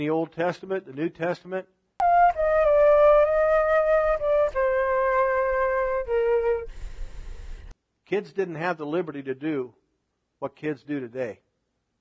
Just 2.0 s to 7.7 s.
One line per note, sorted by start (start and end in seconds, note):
2.00 2.31 F5
2.35 2.64 D#5
2.64 3.24 D5
3.24 4.18 D#5
4.19 4.50 D5
4.54 6.06 C5
6.06 6.68 A#4